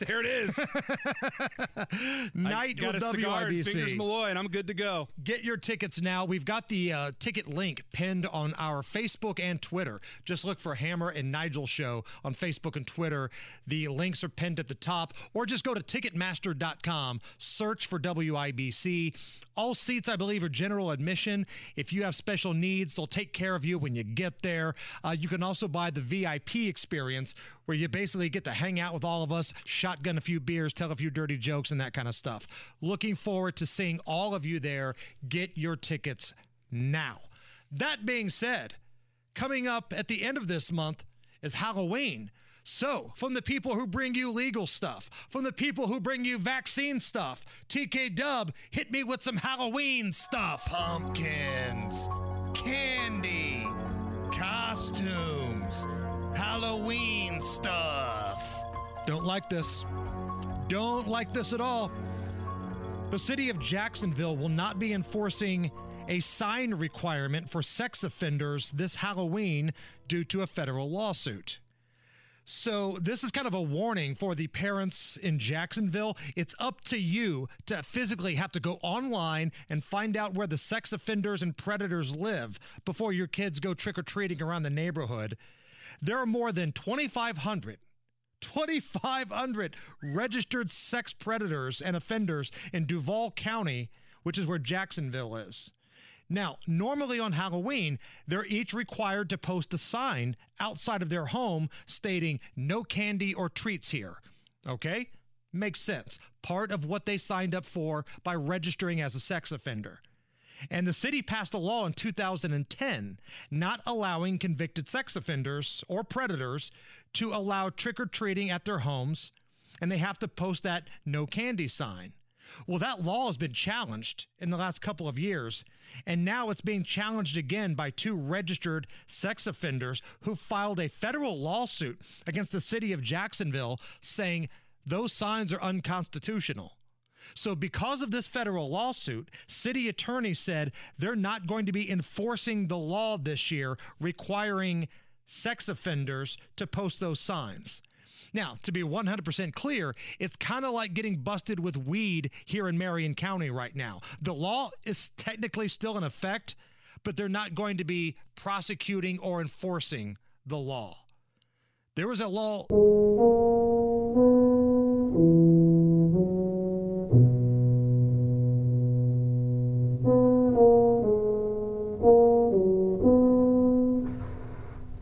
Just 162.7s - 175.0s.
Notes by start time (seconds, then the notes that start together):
162.70 G#3
163.17 A#3
164.14 B3
165.14 E3
166.12 F#3
167.11 B2
170.04 B3
170.54 A#3
171.02 G#3
172.02 A#3
172.50 F#3
173.02 B3